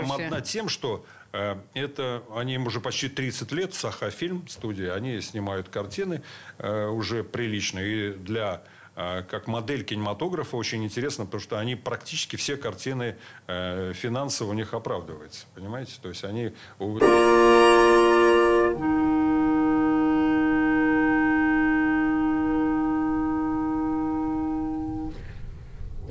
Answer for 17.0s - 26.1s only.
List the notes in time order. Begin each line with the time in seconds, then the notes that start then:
17.00 A#3 F4 D5 A#5
18.73 D#3 D#4 A#4 G5